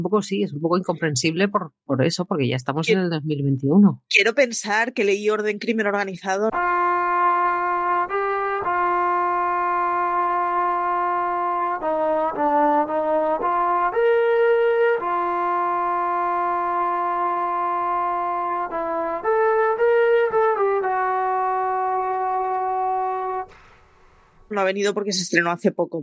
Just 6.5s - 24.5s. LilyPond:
\new Staff \with { instrumentName = "trombone" } { \time 4/4 \tempo 4 = 113 f'2. g'4 | f'1~ | f'2 dis'4 d'4 | dis'4 f'4 ais'2 |
f'1~ | f'2. e'4 | a'4 ais'4 a'8 g'8 fis'4~ | fis'1 | }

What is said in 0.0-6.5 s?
poco, sí, es un poco incomprensible por, por eso, porque ya estamos en el 2021. Quiero pensar que Ley Orden Crimen Organizado